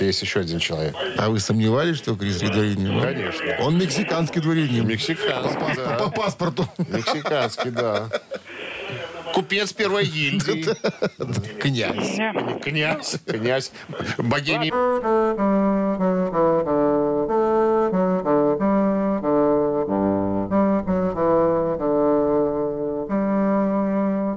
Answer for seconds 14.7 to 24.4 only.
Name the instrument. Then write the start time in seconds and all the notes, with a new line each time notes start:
bassoon
14.70 B3
15.02 A3
15.36 G3
15.98 F#3
16.31 E3
16.64 D3
17.27 A3
17.91 F#3
18.23 D3
18.59 G3
19.21 D3
19.86 G2
20.49 G3
20.86 F#3
21.13 E3
21.78 D3
23.08 G3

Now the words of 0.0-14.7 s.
есть еще один человек. А вы сомневались, что Крис Ри дворянин? Конечно. Он мексиканский дворянин. Мексиканский, да. По паспорту. Мексиканский, да. Купец первой гильдии. Князь. Князь. Князь. Богемии